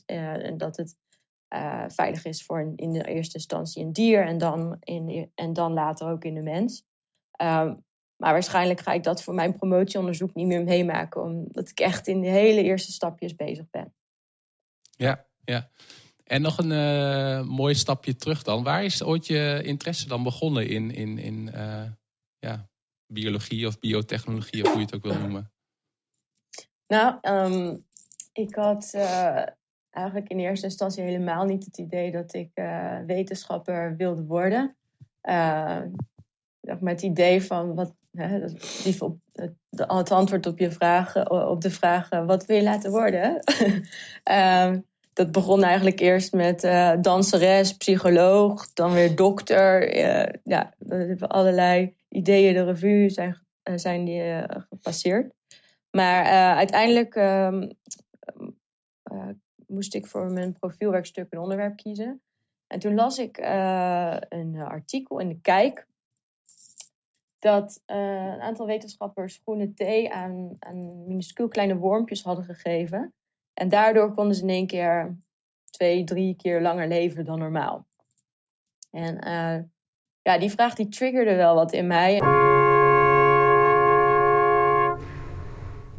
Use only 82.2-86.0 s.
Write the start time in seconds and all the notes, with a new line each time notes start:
82.20 C#3 F4 G#4 C#5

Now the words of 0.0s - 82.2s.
En dat het uh, veilig is voor in de eerste instantie een dier en dan, in, en dan later ook in de mens. Um, maar waarschijnlijk ga ik dat voor mijn promotieonderzoek niet meer meemaken, omdat ik echt in de hele eerste stapjes bezig ben. Ja, ja. En nog een uh, mooi stapje terug dan. Waar is ooit je interesse dan begonnen in, in, in uh, ja, biologie of biotechnologie, of hoe je het ook wil noemen? Nou, um, ik had uh, eigenlijk in eerste instantie helemaal niet het idee dat ik wetenschapper wilde worden. met het idee van wat, hè, op het, antwoord op je vraag, op de vraag: wat wil je laten worden? um, dat begon eigenlijk eerst met uh, danseres, psycholoog, dan weer dokter. Uh, ja, hebben allerlei ideeën de revue zijn, uh, zijn die gepasseerd. Maar uiteindelijk ehm, moest ik voor mijn profielwerkstuk een onderwerp kiezen. En toen las ik een artikel in de Kijk dat een aantal wetenschappers groene thee aan, aan minuscuul kleine wormpjes hadden gegeven. En daardoor konden ze in één keer twee, drie keer langer leven dan normaal. En uh, ja, die vraag die triggerde wel wat in mij.